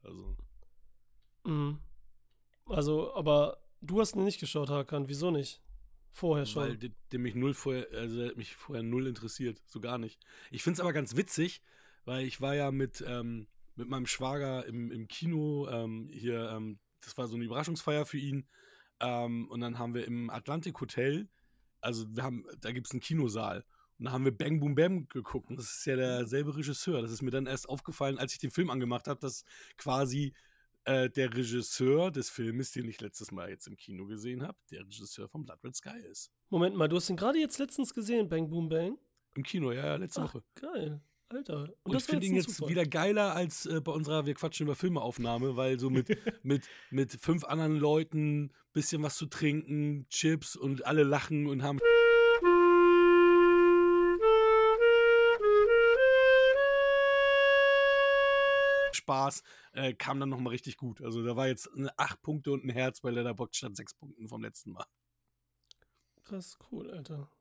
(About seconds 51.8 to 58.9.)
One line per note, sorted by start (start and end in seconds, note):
51.80 52.39 A#4
52.41 54.18 F4
54.18 54.77 A4
54.77 55.37 A#4
55.39 55.66 G#4
55.66 55.95 A#4
55.95 56.54 C5
56.54 58.92 C#5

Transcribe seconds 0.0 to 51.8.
Also, Mhm. Also, aber du hast ihn nicht geschaut, Hakan. Wieso nicht? Vorher schon. Weil der, der mich null vorher, also mich vorher null interessiert, so gar nicht. Ich finde es aber ganz witzig, weil ich war ja mit, ähm, mit meinem Schwager im, im Kino ähm, hier, ähm, das war so eine Überraschungsfeier für ihn. Ähm, und dann haben wir im Atlantik Hotel, also wir haben, da gibt es einen Kinosaal. Und da haben wir Bang Boom Bam geguckt. Und das ist ja derselbe Regisseur. Das ist mir dann erst aufgefallen, als ich den Film angemacht habe, dass quasi äh, der Regisseur des Filmes, den ich letztes Mal jetzt im Kino gesehen habe, der Regisseur von Blood Red Sky ist. Moment mal, du hast ihn gerade jetzt letztens gesehen, Bang Boom Bang. Im Kino, ja, ja letzte Ach, Woche. geil. Alter. Und, das ich finde ihn jetzt Zufall. wieder geiler als äh, bei unserer Wir quatschen über Filmeaufnahme, weil so mit, mit, mit fünf anderen Leuten, bisschen was zu trinken, Chips und alle lachen und haben